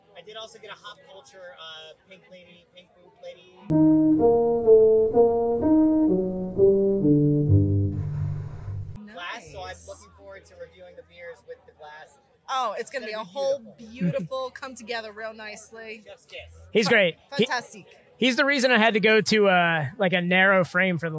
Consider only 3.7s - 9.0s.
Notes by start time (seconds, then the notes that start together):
3.70 D#4
4.19 A#3
4.63 A3
5.13 A#3
5.61 D#4
6.08 F#3
6.57 G3
7.00 D3
7.47 G2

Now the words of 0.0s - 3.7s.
I did also get a hop culture uh, pink lady, pink boot lady